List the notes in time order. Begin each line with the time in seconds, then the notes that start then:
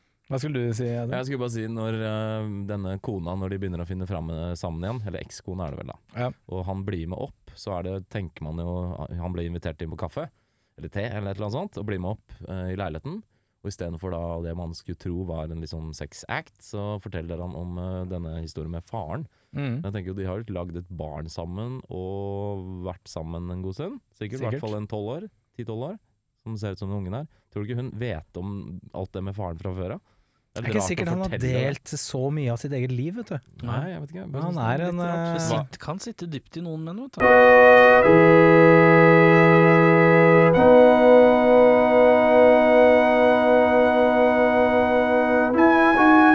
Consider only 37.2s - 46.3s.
37.20 B3 F#4 B4 D#5
38.02 E3 G#4 E5
40.53 B3 D#4 F#5
45.53 E4 G#5
45.96 D#4 F#4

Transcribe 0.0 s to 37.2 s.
Hva skulle du si? Adam? Jeg skulle bare si når uh, denne kona, når de begynner å finne fram øh, sammen igjen, eller ekskona er det vel da, Ja. og han blir med opp, så er det, tenker man jo, han blir invitert inn på kaffe, eller te, eller et eller annet sånt, og blir med opp uh, i leiligheten. Og istedenfor det man skulle tro var en liksom sex act, så forteller han om uh, denne historien med faren. Mm. Jeg tenker jo De har jo lagd et barn sammen og vært sammen en god stund. Sikkert, i Sikkert. hvert fall en tolv år. Ti-tolv år. Som ser ut som den ungen her. Tror du ikke hun vet om alt det med faren fra før av? Det er ikke sikkert han har delt så mye av sitt eget liv, vet du. Nei, jeg vet ikke. jeg bare Han er en, eh, Det sitt, kan sitte dypt i noen menn, vet